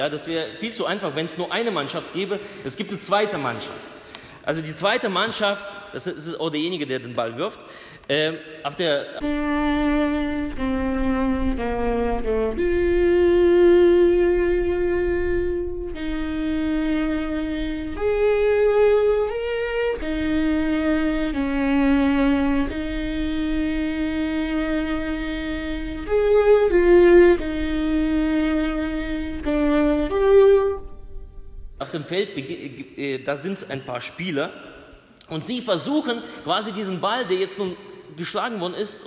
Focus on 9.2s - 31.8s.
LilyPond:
\new Staff \with { instrumentName = "viola" } { \time 4/4 \tempo 4 = 89 d'2 c'4. ais8~ | ais8 a8 f'2.~ | f'2 dis'2~ | dis'4 gis'2 ais'4 |
dis'2 cis'2 | dis'1~ | dis'4 gis'4 f'4 dis'4~ | dis'2 d'4 g'4 | }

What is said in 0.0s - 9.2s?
ja, das wäre viel zu einfach, wenn es nur eine Mannschaft gäbe. Es gibt eine zweite Mannschaft. Also die zweite Mannschaft, das ist auch derjenige, der den Ball wirft, äh, auf, der,